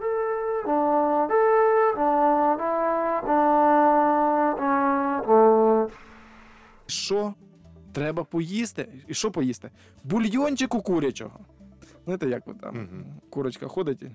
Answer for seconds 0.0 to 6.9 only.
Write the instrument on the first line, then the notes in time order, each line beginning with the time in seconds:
trombone
0.00 A4
0.65 D4
1.29 A4
1.95 D4
2.58 E4
3.26 D4
4.58 C#4
5.23 A3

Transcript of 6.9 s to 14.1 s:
що? Треба поїсти. І що поїсти? Бульйончику курячого. Знаєте, як от там Мгм. курочка ходить,